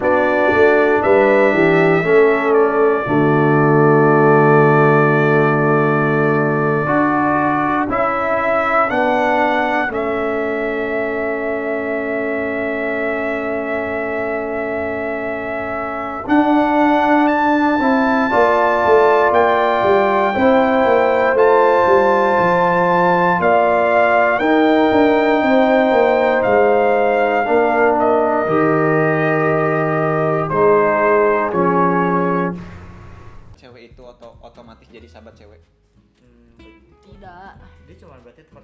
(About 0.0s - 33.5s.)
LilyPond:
<<
  \new Staff \with { instrumentName = "trumpet" } { \time 4/4 \tempo 4 = 59 d''4 e''4. d''4.~ | d''2.~ d''8. e''16~ | e''8. fis''4 e''2~ e''16~ | e''1 |
fis''4 a''2 g''4~ | g''4 a''2 f''4 | g''2 f''4. dis''8~ | dis''2 c''4 cis''4 | }
  \new Staff \with { instrumentName = "horn" } { \time 4/4 fis'4 b'8 g'8 a'4 fis'4~ | fis'2~ fis'8. a'4~ a'16~ | a'1~ | a'1~ |
a'2 d''2 | c''2. d''4 | ais'4 c''2 ais'4~ | ais'2 gis'2 | }
  \new Staff \with { instrumentName = "trombone" } { \time 4/4 d'2 cis'4 a4~ | a2~ a8. fis'4 e'16~ | e'8. d'4 cis'2~ cis'16~ | cis'1 |
d'4. e'8 f'2 | e'4 f'2. | dis'2. d'4 | g'2 dis'4 cis'4 | }
  \new Staff \with { instrumentName = "tuba" } { \time 4/4 b8 a8 g8 e8 a4 d4~ | d2~ d8. d'4 cis'16~ | cis'8. b4 a2~ a16~ | a1 |
d'4. c'8 ais8 a8 ais8 g8 | c'8 ais8 a8 g8 f4 ais4 | dis'8 d'8 c'8 ais8 gis4 ais4 | dis2 gis4 f4 | }
>>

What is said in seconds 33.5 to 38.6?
cewek itu atau otomatis jadi sahabat cewek? Hmm, Tidak. dia cuma berarti tempat